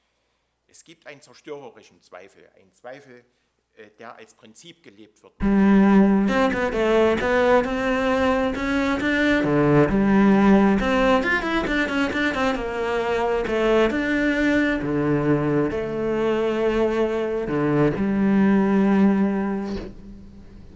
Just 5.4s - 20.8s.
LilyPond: \new Staff \with { instrumentName = "cello" } { \time 4/4 \tempo 4 = 134 g2 c'8 b8 a4 | b4 c'2 cis'4 | d'4 d4 g2 | c'4 f'8 e'8 d'8 cis'8 d'8 c'8 |
ais2 a4 d'4~ | d'4 d2 a4~ | a2. d4 | g1 | }